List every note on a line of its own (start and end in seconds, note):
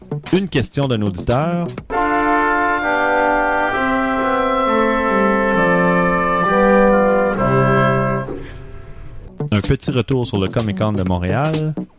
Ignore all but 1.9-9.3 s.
1.90 2.83 D4
1.90 2.82 F4
1.90 2.81 A4
1.90 3.72 F5
2.82 3.74 B3
2.82 3.73 D4
2.82 4.64 G4
3.72 6.46 C4
3.72 4.20 C4
3.72 5.54 E5
4.21 4.66 B3
4.66 5.07 A3
4.66 6.46 A4
5.07 5.52 G3
5.55 6.44 F3
5.55 7.36 D5
6.44 7.35 G3
6.44 7.34 B3
6.44 6.91 G4
6.91 7.36 F4
7.34 8.28 C3
7.34 8.25 G3
7.34 8.27 E4
7.34 8.27 C5